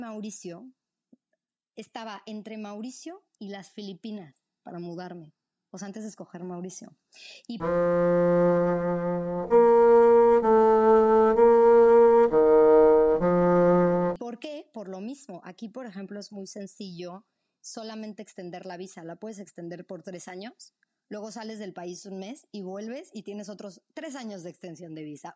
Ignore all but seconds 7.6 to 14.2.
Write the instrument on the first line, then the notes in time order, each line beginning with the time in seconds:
bassoon
7.60 F3
9.49 A#3
10.41 A3
11.35 A#3
12.30 D#3
13.19 F3